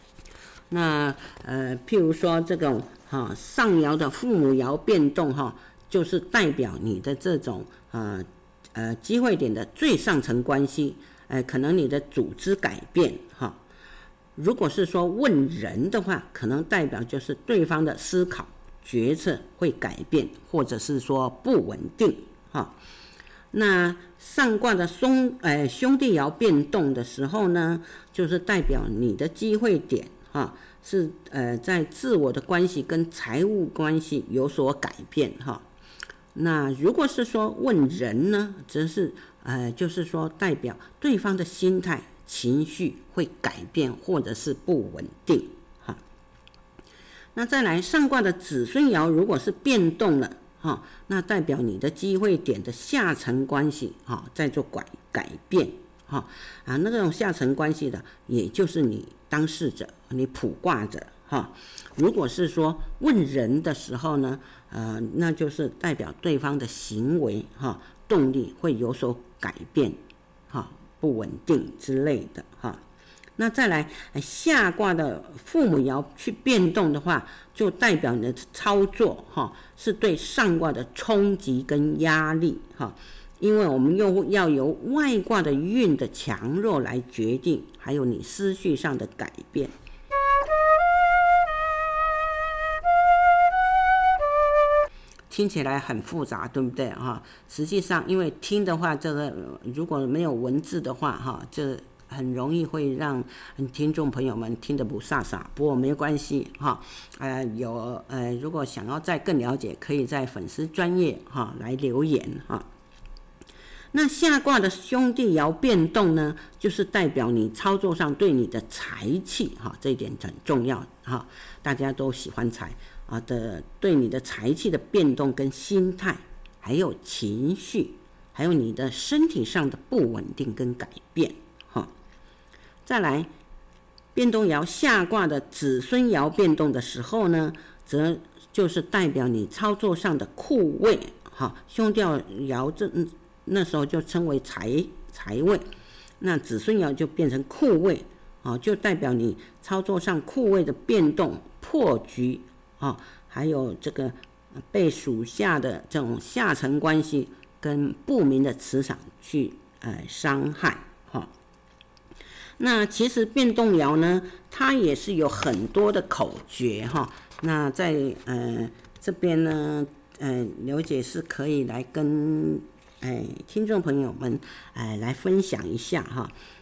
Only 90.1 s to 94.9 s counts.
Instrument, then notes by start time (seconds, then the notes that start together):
flute
90.11 C#5
90.47 D#5
90.78 F5
91.45 D#5
92.83 F5
93.50 F#5
94.18 D5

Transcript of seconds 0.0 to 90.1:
那呃，譬如说这种哈上爻的父母爻变动哈，就是代表你的这种啊。呃，机会点的最上层关系，呃，可能你的组织改变哈。如果是说问人的话，可能代表就是对方的思考决策会改变，或者是说不稳定哈。那上卦的兄哎兄弟爻变动的时候呢，就是代表你的机会点哈，是呃在自我的关系跟财务关系有所改变哈。那如果是说问人呢，则是呃就是说代表对方的心态情绪会改变或者是不稳定哈。那再来上卦的子孙爻如果是变动了。哈，那代表你的机会点的下层关系哈，在做改改变哈啊，那种下层关系的，也就是你当事者，你卜卦者哈。如果是说问人的时候呢，呃，那就是代表对方的行为哈，动力会有所改变哈，不稳定之类的哈。那再来下卦的父母爻去变动的话，就代表你的操作哈，是对上卦的冲击跟压力哈，因为我们又要由外卦的运的强弱来决定，还有你思绪上的改变，